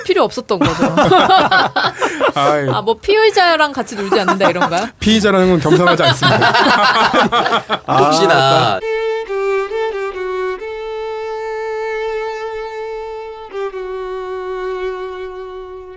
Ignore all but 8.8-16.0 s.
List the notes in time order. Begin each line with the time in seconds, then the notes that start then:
8.80 A4
9.27 G4
9.70 A4
9.92 G4
10.14 F#4
10.59 A4
13.51 G4
13.72 F#4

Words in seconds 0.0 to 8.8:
필요 없었던 거죠. 아, 뭐 피의자랑 같이 놀지 않는다 이런가요? 피의자라는 건 겸상하지 않습니다. 혹시나